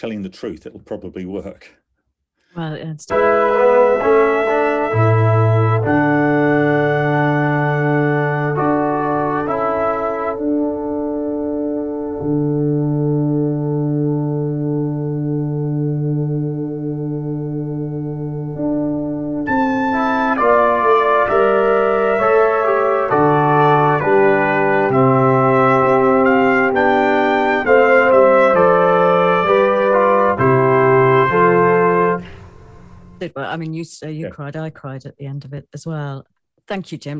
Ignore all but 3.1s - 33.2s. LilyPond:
<<
  \new Staff \with { instrumentName = "trumpet" } { \time 4/4 \tempo 4 = 66 e''2. fis''4~ | fis''2 d''4 e''4 | fis''1~ | fis''1~ |
fis''2 a''4 d''4 | e''2 d''4 b'4 | e''4. f''8 g''4 f''8 e''8 | d''2 c''2 | }
  \new Staff \with { instrumentName = "horn" } { \time 4/4 b'4 a'2.~ | a'1~ | a'1~ | a'1~ |
a'2. d''4~ | d''4 cis''4 a'4 g'4~ | g'2. c''4~ | c''4 b'4 g'4 a'4 | }
  \new Staff \with { instrumentName = "trombone" } { \time 4/4 e'8 b8 cis'8 d'8 e'4 d'4~ | d'2 fis'4 e'4 | d'1~ | d'1~ |
d'2~ d'8 e'8 f'4 | ais'4 a'8 g'8 fis'4 d'4 | c'2 d'4 c'4 | a'4 g'8 f'8 e'4 f'4 | }
  \new Staff \with { instrumentName = "tuba" } { \time 4/4 gis4 a4 a,4 d4~ | d2 d'4 cis'4 | d'2 d2~ | d1~ |
d4 d'4 c'4 ais8 a8 | g4 a4 d4 g4 | c4 c'4 b4 a8 g8 | f4 g4 c4 f4 | }
>>